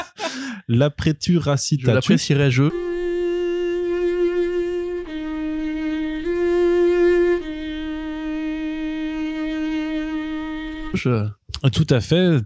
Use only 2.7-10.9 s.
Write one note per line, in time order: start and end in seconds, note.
2.70 5.05 F4
5.06 6.23 D#4
6.23 7.40 F4
7.40 10.93 D#4